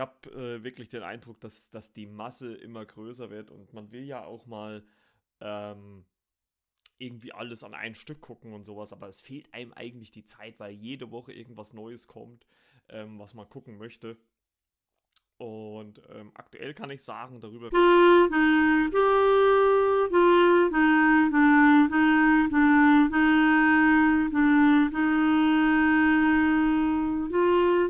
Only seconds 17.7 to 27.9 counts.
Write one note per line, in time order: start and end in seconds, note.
17.72 18.29 F4
18.29 18.89 D#4
18.92 20.10 G4
20.10 20.70 F4
20.70 21.30 D#4
21.30 21.88 D4
21.88 22.48 D#4
22.49 23.09 D4
23.09 24.29 D#4
24.30 24.90 D4
24.91 27.30 D#4
27.30 27.89 F4